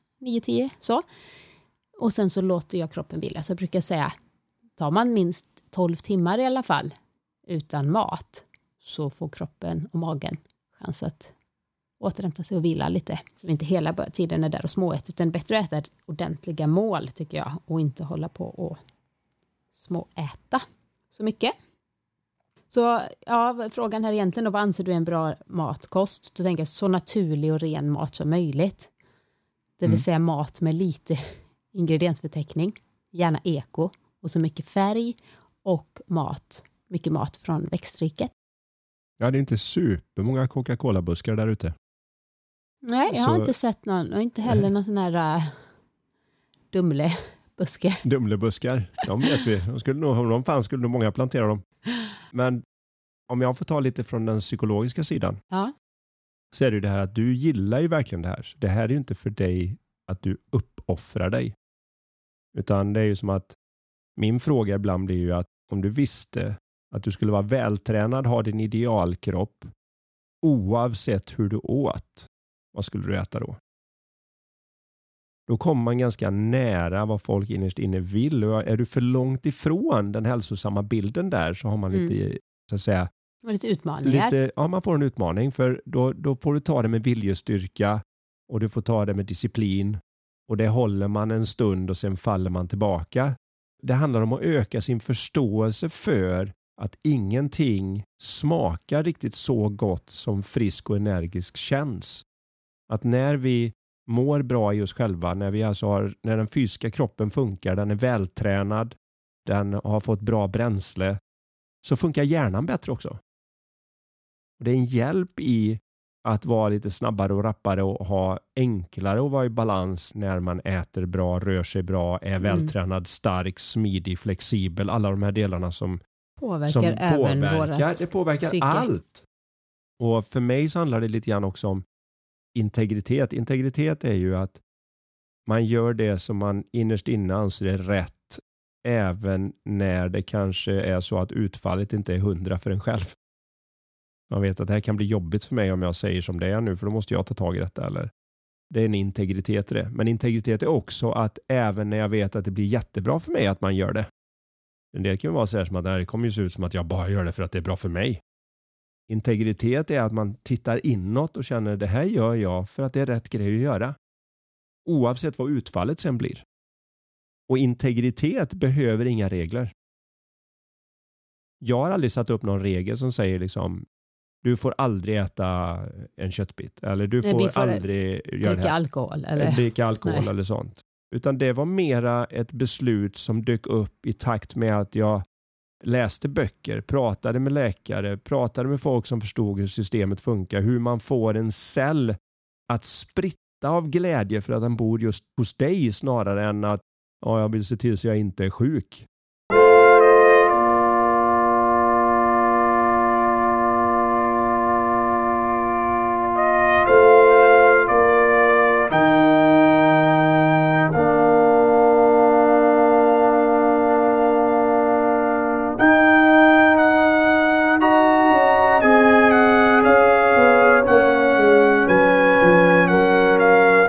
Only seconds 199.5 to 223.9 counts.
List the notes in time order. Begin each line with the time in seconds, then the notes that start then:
199.50 A3 F4 C5 F5
200.00 D#5
200.49 A#3 A#4 D5
206.35 D#5
206.86 A3 C5 F5
207.87 A#3 A#4 D5
208.89 D#3 D#4 G5
210.91 A#3 D4 F5
215.78 D#4 G5
216.77 F#5
217.79 F#4 D#5 A#5
218.30 C#4
218.81 C4 G#4 G#5
219.31 F#5
219.82 C#4 C#5 F5
220.35 B3
220.83 A#3 C#4 F#5
221.36 G#3
221.85 F#3 B4 G#5
222.41 F3
222.87 F#3 A#4 F#5
223.39 F5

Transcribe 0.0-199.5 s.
nio, tio, så. Och sen så låter jag kroppen vila, så jag brukar säga, tar man minst 12 timmar i alla fall utan mat, så får kroppen och magen chans att återhämta sig och vila lite. Så inte hela tiden är där och småäter. utan bättre att äta ordentliga mål tycker jag och inte hålla på och småäta så mycket. Så ja, frågan här egentligen då, vad anser du är en bra matkost? Då tänker jag så naturlig och ren mat som möjligt. Det vill mm. säga mat med lite ingrediensförteckning, gärna eko och så mycket färg och mat, mycket mat från växtriket. Ja, det är inte supermånga Coca-Cola-buskar där ute. Nej, jag så, har inte sett någon och inte heller någon sån här uh, Dumlebuske. Dumlebuskar, de vet vi. De skulle nog, om de fanns skulle nog många plantera dem. Men om jag får ta lite från den psykologiska sidan. Ja. Så är det ju det här att du gillar ju verkligen det här. Så det här är ju inte för dig att du uppoffrar dig. Utan det är ju som att min fråga ibland blir ju att om du visste att du skulle vara vältränad, ha din idealkropp oavsett hur du åt. Vad skulle du äta då? Då kommer man ganska nära vad folk innerst inne vill. Och är du för långt ifrån den hälsosamma bilden där så har man lite, mm. så att säga, lite utmaningar. Lite, ja, man får en utmaning för då, då får du ta det med viljestyrka och du får ta det med disciplin och det håller man en stund och sen faller man tillbaka. Det handlar om att öka sin förståelse för att ingenting smakar riktigt så gott som frisk och energisk känns. Att när vi mår bra i oss själva, när, vi alltså har, när den fysiska kroppen funkar, den är vältränad, den har fått bra bränsle, så funkar hjärnan bättre också. Det är en hjälp i att vara lite snabbare och rappare och ha enklare att vara i balans när man äter bra, rör sig bra, är mm. vältränad, stark, smidig, flexibel. Alla de här delarna som påverkar som även påverkar. Det påverkar psyke. allt. Och för mig så handlar det lite grann också om integritet. Integritet är ju att man gör det som man innerst inne anser är rätt även när det kanske är så att utfallet inte är hundra för en själv. Man vet att det här kan bli jobbigt för mig om jag säger som det är nu, för då måste jag ta tag i detta. Eller? Det är en integritet i det. Men integritet är också att även när jag vet att det blir jättebra för mig att man gör det. En del kan vara så här som att det kommer ju se ut som att jag bara gör det för att det är bra för mig. Integritet är att man tittar inåt och känner det här gör jag för att det är rätt grej att göra. Oavsett vad utfallet sen blir. Och integritet behöver inga regler. Jag har aldrig satt upp någon regel som säger liksom du får aldrig äta en köttbit. Eller du Nej, får, vi får aldrig Dricka alkohol eller? dricka alkohol Nej. eller sånt. Utan det var mera ett beslut som dök upp i takt med att jag läste böcker, pratade med läkare, pratade med folk som förstod hur systemet funkar, hur man får en cell att spritta av glädje för att den bor just hos dig snarare än att ja, jag vill se till så jag inte är sjuk.